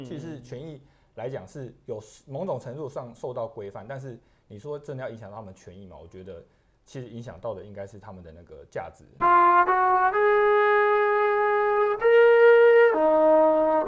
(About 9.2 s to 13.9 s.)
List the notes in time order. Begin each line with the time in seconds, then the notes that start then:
9.20 F4
9.67 F#4
10.12 G#4
12.01 A#4
12.93 D#4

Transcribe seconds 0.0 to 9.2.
其实权益来讲是有某种程度上受到规范，但是你说真的要影响到他们权益嘛？我觉得其实影响到的应该是他们的那个价值，